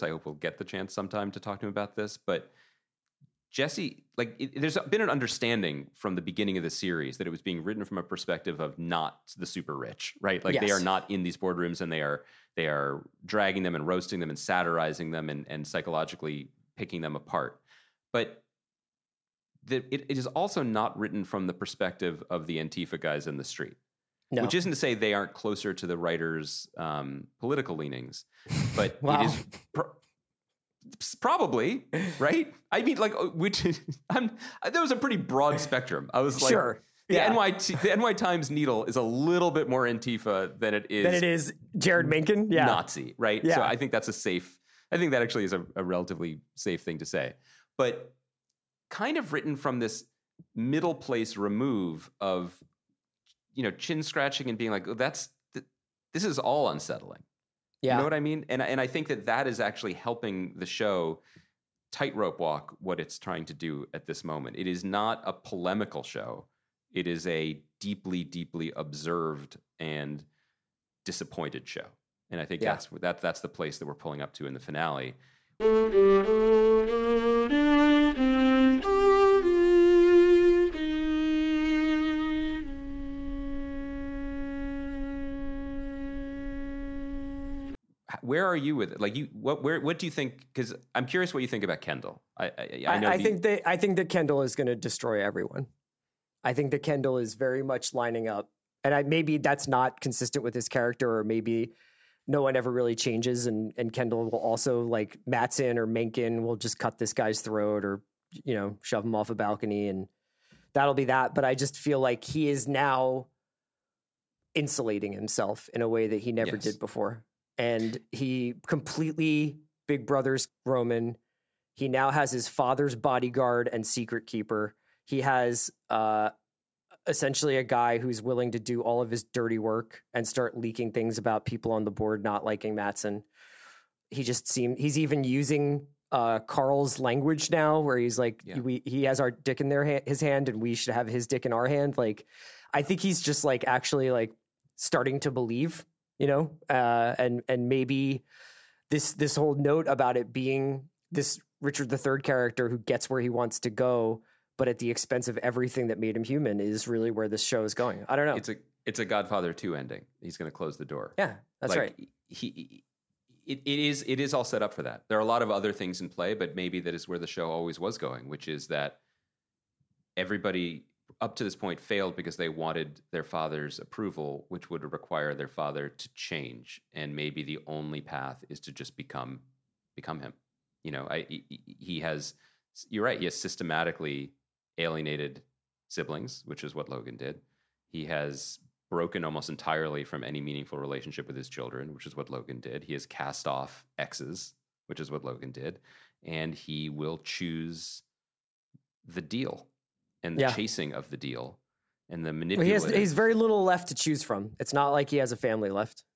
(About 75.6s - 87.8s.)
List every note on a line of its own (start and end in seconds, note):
75.60 75.91 A3
75.92 76.24 G3
76.24 76.88 A3
76.88 77.50 A#3
77.50 78.14 D4
78.16 78.80 C4
78.83 79.42 G4
79.42 80.70 F4
80.74 82.62 D#4
82.62 87.73 C#4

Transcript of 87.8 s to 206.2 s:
Where are you with it? Like you, what, where, what do you think? Because I'm curious what you think about Kendall. I, I, I I, I the- think that I think that Kendall is going to destroy everyone. I think that Kendall is very much lining up, and I, maybe that's not consistent with his character, or maybe no one ever really changes, and and Kendall will also like Matsson or Mencken will just cut this guy's throat, or you know shove him off a balcony, and that'll be that. But I just feel like he is now insulating himself in a way that he never Yes. did before, and he completely Big Brother's Roman. He now has his father's bodyguard and secret keeper. He has uh, essentially a guy who's willing to do all of his dirty work and start leaking things about people on the board not liking Matsson. He just seemed he's even using uh, Karl's language now, where he's like, Yeah. we, he has our dick in their ha- his hand, and we should have his dick in our hand. Like, I think he's just like actually like starting to believe, you know, uh, and and maybe this this whole note about it being this Richard III character who gets where he wants to go, but at the expense of everything that made him human is really where this show is going. I don't know. it's a it's a Godfather two ending. He's going to close the door. yeah, that's like, right. He, it, it is it is all set up for that. There are a lot of other things in play, but maybe that is where the show always was going, which is that everybody up to this point failed because they wanted their father's approval, which would require their father to change, and maybe the only path is to just become become him. You know, I, he has. You're right. He has systematically alienated siblings, which is what Logan did. He has broken almost entirely from any meaningful relationship with his children, which is what Logan did. He has cast off exes, which is what Logan did. And he will choose the deal and the Yeah. chasing of the deal and the Well, he has he's very little left to choose from. It's not like he has a family left.